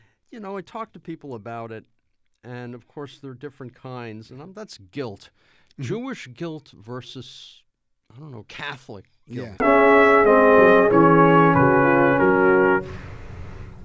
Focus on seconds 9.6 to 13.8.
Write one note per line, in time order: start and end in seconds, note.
9.60 10.24 C#4
9.60 11.55 G#4
9.60 10.25 E5
10.24 10.56 G#3
10.24 10.89 C4
10.24 10.90 D#5
10.57 10.89 F#3
10.89 11.55 E3
10.89 12.82 C#4
10.89 11.54 C#5
11.54 12.20 C#3
11.54 11.82 F#4
11.54 12.18 B4
11.82 12.14 F4
12.18 12.84 F#3
12.18 12.82 F#4
12.18 12.83 A#4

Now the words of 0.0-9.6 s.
you know, I talk to people about it, and of course there are different kinds, and um, that's guilt. Jewish guilt versus, I don't know, Catholic guilt.